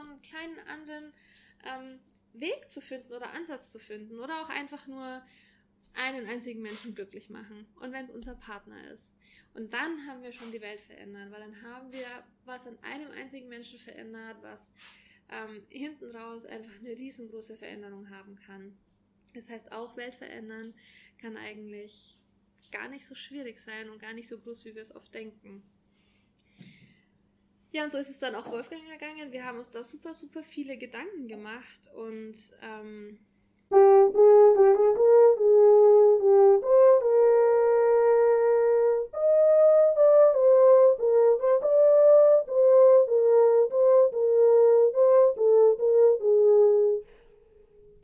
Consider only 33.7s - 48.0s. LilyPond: \new Staff \with { instrumentName = "horn" } { \time 4/4 \tempo 4 = 144 g'4 gis'4 g'8 gis'8 ais'4 | gis'2 g'4 c''4 | ais'1~ | ais'4 dis''2 d''4 |
c''4. ais'4 c''8 d''4~ | d''4 c''4. ais'4. | c''4 ais'2 c''4 | a'4 ais'4 gis'2 | }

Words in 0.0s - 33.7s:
einen kleinen anderen ähm, Weg zu finden oder Ansatz zu finden oder auch einfach nur einen einzigen Menschen glücklich machen. Und wenn es unser Partner ist. Und dann haben wir schon die Welt verändert, weil dann haben wir was an einem einzigen Menschen verändert, was ähm, hinten raus einfach eine riesengroße Veränderung haben kann. Das heißt, auch Welt verändern kann eigentlich gar nicht so schwierig sein und gar nicht so groß, wie wir es oft denken. Ja, und so ist es dann auch Wolfgang ergangen. Wir haben uns da super, super viele Gedanken gemacht und ähm,